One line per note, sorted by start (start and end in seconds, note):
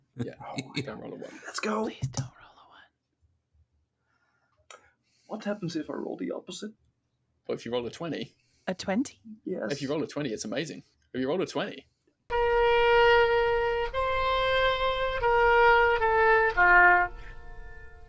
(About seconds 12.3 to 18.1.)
12.30 13.88 A#4
13.93 15.21 C5
15.21 15.99 A#4
15.99 16.52 A4
16.56 17.08 F4